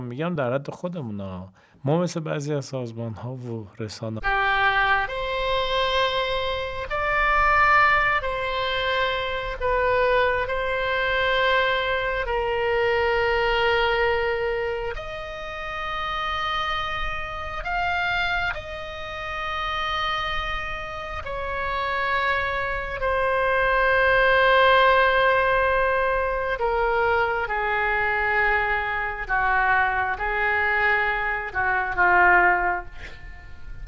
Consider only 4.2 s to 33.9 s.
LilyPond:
\new Staff \with { instrumentName = "oboe" } { \time 4/4 \tempo 4 = 67 g'4 c''2 d''4~ | d''8 c''4. b'4 c''4~ | c''4 ais'2. | dis''2. f''4 |
dis''2. cis''4~ | cis''4 c''2.~ | c''4 ais'4 gis'2 | fis'4 gis'4. fis'8 f'4 | }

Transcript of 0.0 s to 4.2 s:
میگم در حد خودمون ها. ما مثل بعضی از سازمان ها و رسانه